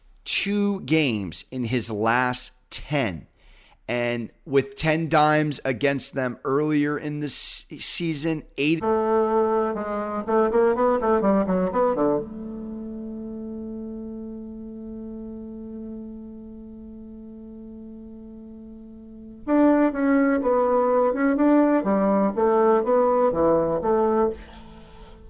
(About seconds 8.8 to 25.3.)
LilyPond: \new Staff \with { instrumentName = "bassoon" } { \time 4/4 \tempo 4 = 124 a2 gis4 a8 ais8 | b8 a8 g8 fis8 b8 d8 a4~ | a1~ | a1~ |
a1~ | a2 d'4 cis'4 | b4. cis'8 d'4 g4 | a4 b4 e4 a4 | }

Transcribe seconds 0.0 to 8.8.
two games in his last 10. And with 10 dimes against them earlier in the season, eight